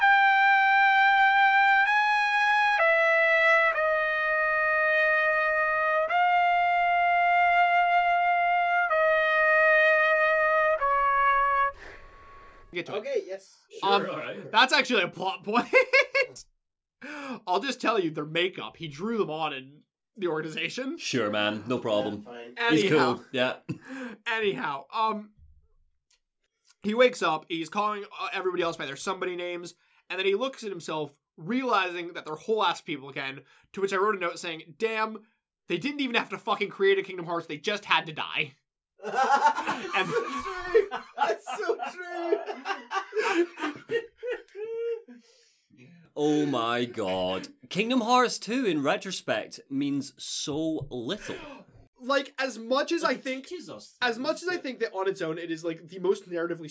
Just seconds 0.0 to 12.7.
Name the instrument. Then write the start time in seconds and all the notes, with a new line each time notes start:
trumpet
0.00 G5
1.86 G#5
2.79 E5
3.74 D#5
6.09 F5
8.89 D#5
10.79 C#5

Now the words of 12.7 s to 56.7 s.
to get to it. Okay, yes. Um, alright. That's actually a plot point. I'll just tell you their makeup. He drew them on in the organization. Sure, man. No problem. Fine. He's cool. Yeah. anyhow, um, he wakes up. He's calling uh, everybody else by their somebody names, and then he looks at himself, realizing that they're whole ass people again. To which I wrote a note saying, "Damn, they didn't even have to fucking create a Kingdom Hearts. They just had to die." That's so true. That's so true. Oh my god. Kingdom Hearts 2, in retrospect, means so little. Like as much as I think teaches us as much as I think that on its own it is like the most narratively